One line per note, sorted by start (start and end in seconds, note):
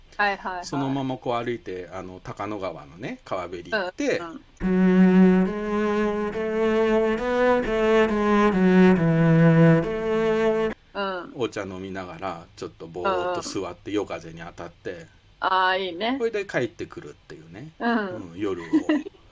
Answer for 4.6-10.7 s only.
4.62 5.45 F#3
5.45 6.32 G#3
6.33 7.18 A3
7.18 7.62 B3
7.66 8.09 A3
8.09 8.52 G#3
8.52 8.96 F#3
8.96 9.83 E3
9.83 10.69 A3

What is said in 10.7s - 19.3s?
うん。お茶飲みながらちょっとぼーっと座って夜風に当たってああ、いいねそ。れで帰ってくるっていうね、うん。うん、夜を3